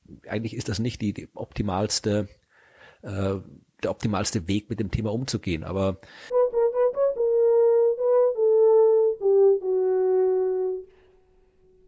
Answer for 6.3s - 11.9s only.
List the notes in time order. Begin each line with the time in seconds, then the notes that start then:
6.30 B4
6.53 A#4
6.72 B4
6.93 C#5
7.16 A#4
7.97 B4
8.35 A4
9.20 G4
9.60 F#4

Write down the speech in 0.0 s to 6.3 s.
eigentlich ist das nicht die, die optimalste, äh, der optimalste Weg, mit dem Thema umzugehen. Aber